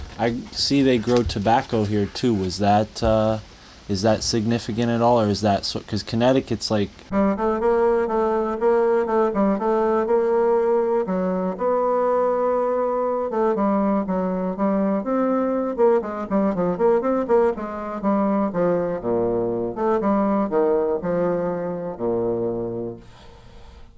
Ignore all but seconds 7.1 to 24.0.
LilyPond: \new Staff \with { instrumentName = "bassoon" } { \time 4/4 \tempo 4 = 121 g8 a8 ais4 a4 ais4 | a8 g8 a4 ais2 | fis4 b2.~ | b8 a8 g4 fis4 g4 |
c'4. ais8 gis8 g8 f8 ais8 | c'8 ais8 gis4 g4 f4 | ais,4. a8 g4 dis4 | f2 ais,2 | }